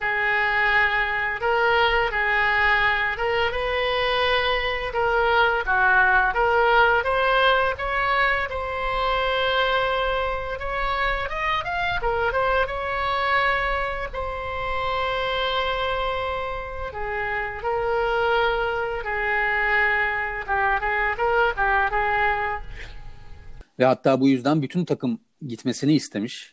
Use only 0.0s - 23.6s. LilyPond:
\new Staff \with { instrumentName = "oboe" } { \time 4/4 \tempo 4 = 85 gis'2 ais'4 gis'4~ | gis'8 ais'8 b'2 ais'4 | fis'4 ais'4 c''4 cis''4 | c''2. cis''4 |
dis''8 f''8 ais'8 c''8 cis''2 | c''1 | gis'4 ais'2 gis'4~ | gis'4 g'8 gis'8 ais'8 g'8 gis'4 | }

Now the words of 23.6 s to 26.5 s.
Ve hatta bu yüzden bütün takım gitmesini istemiş.